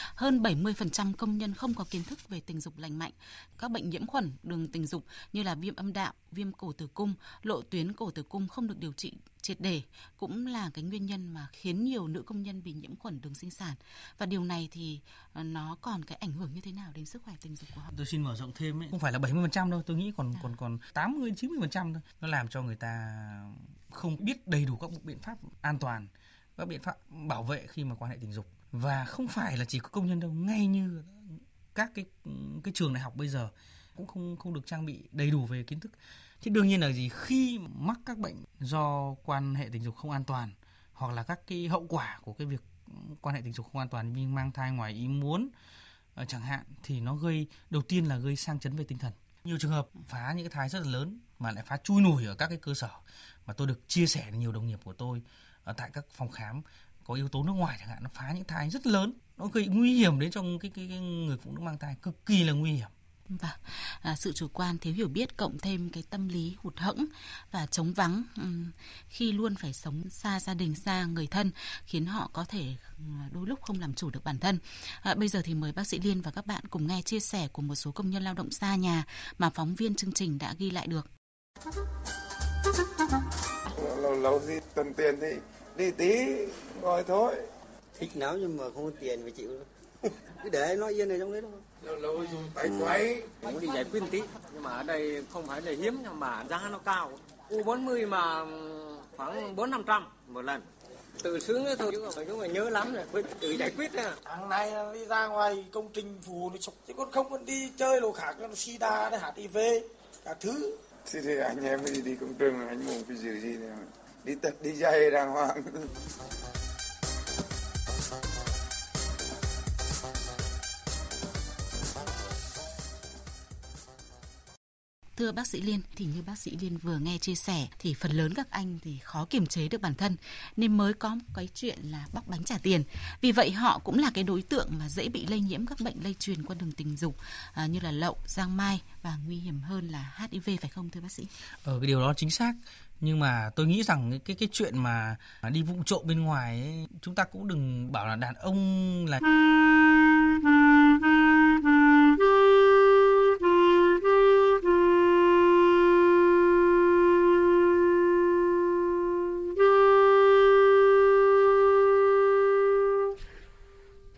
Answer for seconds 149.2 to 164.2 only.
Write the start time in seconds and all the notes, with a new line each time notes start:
149.20 D#4
150.40 D4
150.99 D#4
151.61 D4
152.17 G4
153.40 F4
154.01 G4
154.62 F4
159.56 G4